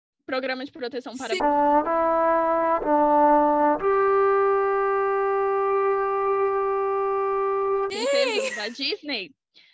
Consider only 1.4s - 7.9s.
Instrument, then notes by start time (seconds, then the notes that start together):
trombone
1.40 D4
1.84 E4
2.82 D4
3.79 G4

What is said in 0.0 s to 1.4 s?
programa de proteção para Sim!